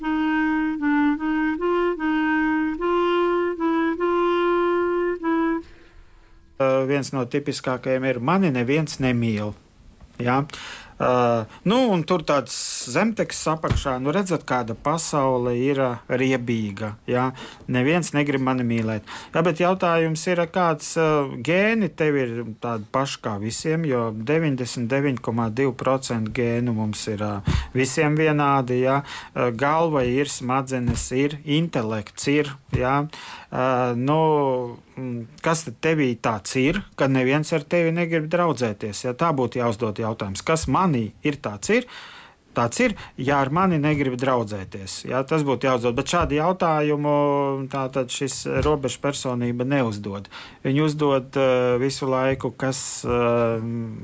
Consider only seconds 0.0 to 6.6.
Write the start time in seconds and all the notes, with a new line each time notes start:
0.00 D#4
0.78 D4
1.16 D#4
1.57 F4
1.96 D#4
2.78 F4
3.56 E4
3.96 F4
5.19 E4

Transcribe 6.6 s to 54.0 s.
viens no tipiskākajiem ir: mani neviens nemīl. Ja? Uh, nu, tur tāds zemteksts apakšā, nu redzat, kāda pasaule ir uh, riebīga. Jā, neviens negrib mani mīlēt. Jā, bet jautājums ir, kāds uh, gēni tev ir tādi paši kā visiem, jo 99,2% gēnu mums ir uh, visiem vienādi. Jā, uh, galva ir, smadzenes ir, intelekts ir. Jā, uh, nu, kas tad tevī tāds ir, ka neviens ar tevi negrib draudzēties? Ja tā būtu jāuzdod jautājums, kas manī ir tāds ir, tāds ir, ja ar mani negrib draudzēties. Jā, tas būtu jāuzdod, bet šādu jautājumu tātad šis robežu personība neuzdod. Viņi uzdod uh, visu laiku, kas uh,